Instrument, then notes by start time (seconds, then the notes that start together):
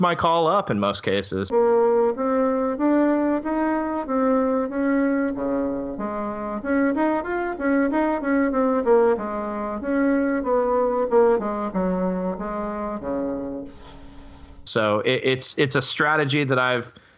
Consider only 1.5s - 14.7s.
bassoon
1.50 A#3
2.16 C4
2.77 D4
3.43 D#4
4.06 C4
4.69 C#4
5.34 C#3
5.97 G#3
6.62 C#4
6.94 D#4
7.23 F4
7.58 C#4
7.90 D#4
8.21 C#4
8.51 C4
8.84 A#3
9.17 G#3
9.80 C#4
10.43 B3
11.10 A#3
11.38 G#3
11.73 F#3
12.37 G#3
13.00 C#3